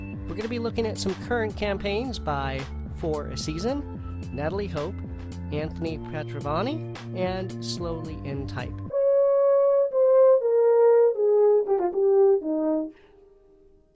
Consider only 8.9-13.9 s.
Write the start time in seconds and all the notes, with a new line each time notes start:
8.90 C#5
9.91 C5
10.41 A#4
11.15 G#4
11.66 G4
11.79 F4
11.93 G4
12.41 D#4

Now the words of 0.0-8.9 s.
We're going to be looking at some current campaigns by For a Season, Natalie Hope, Anthony Petrovani, and Slowly in Type.